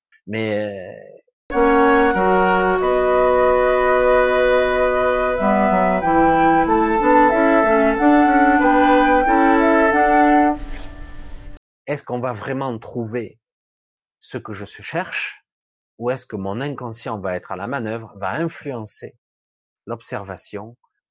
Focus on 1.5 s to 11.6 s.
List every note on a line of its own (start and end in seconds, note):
1.50 2.14 A#3
1.50 2.14 C#4
1.50 2.13 C#5
1.50 2.80 F#5
2.13 2.78 F#3
2.13 5.37 F#4
2.13 2.78 A#4
2.80 5.38 B3
2.80 6.67 B4
2.80 5.36 D#5
5.36 5.70 G3
5.36 6.01 B3
5.36 6.00 E5
5.70 6.02 F#3
6.01 6.65 E3
6.01 6.98 E4
6.01 6.65 G5
6.65 6.97 A3
6.65 8.59 A4
6.65 7.30 A5
6.98 7.32 B3
6.98 7.30 D4
7.30 7.63 C#4
7.30 7.63 E4
7.30 7.94 E5
7.63 7.95 A3
7.63 7.97 C#4
7.97 9.25 D4
7.97 8.25 D4
7.97 8.61 F#5
8.25 8.58 C#4
8.59 9.25 B3
8.59 9.24 B4
8.59 9.58 G5
9.25 9.90 C#4
9.25 9.89 E4
9.25 10.55 A4
9.59 9.91 E5
9.90 10.55 D4
9.90 10.57 D4
9.90 10.55 F#5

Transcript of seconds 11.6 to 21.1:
est-ce qu'on va vraiment trouver ce que je cherche ou est-ce que mon inconscient va être à la manœuvre, va influencer l'observation,